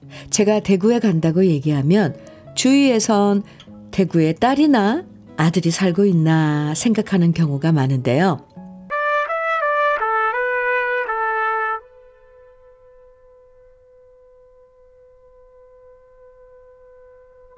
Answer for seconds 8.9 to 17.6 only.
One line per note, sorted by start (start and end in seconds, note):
8.90 9.26 D5
9.28 9.61 E5
9.61 9.97 D5
9.99 10.33 A4
10.33 11.05 B4
11.07 11.79 A4
11.79 17.57 B4